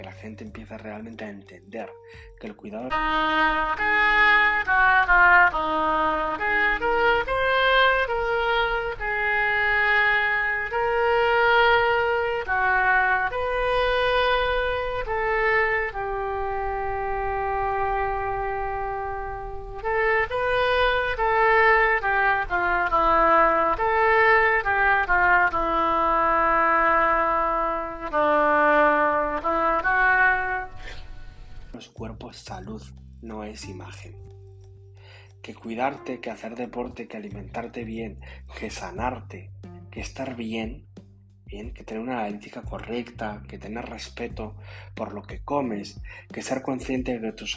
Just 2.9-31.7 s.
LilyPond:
\new Staff \with { instrumentName = "oboe" } { \time 4/4 \tempo 4 = 69 dis'4 gis'4 fis'8 f'8 dis'4 | gis'8 ais'8 c''4 ais'4 gis'4~ | gis'4 ais'2 fis'4 | b'2 a'4 g'4~ |
g'2.~ g'8 a'8 | b'4 a'4 g'8 f'8 e'4 | a'4 g'8 f'8 e'2~ | e'4 d'4. e'8 fis'4 | }